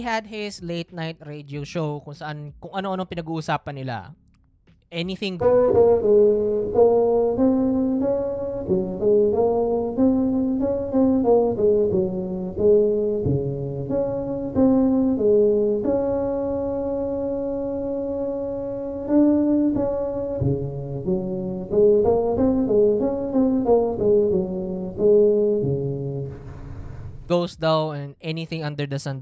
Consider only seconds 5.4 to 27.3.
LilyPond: \new Staff \with { instrumentName = "tuba" } { \time 4/4 \tempo 4 = 92 b8 ais8 gis4 ais4 c'4 | cis'4 fis8 gis8 ais4 c'4 | cis'8 c'8 ais8 gis8 fis4 gis4 | cis4 cis'4 c'4 gis4 |
cis'1~ | cis'4 d'4 cis'4 cis4 | fis4 gis8 ais8 c'8 gis8 cis'8 c'8 | ais8 gis8 fis4 gis4 cis4 | }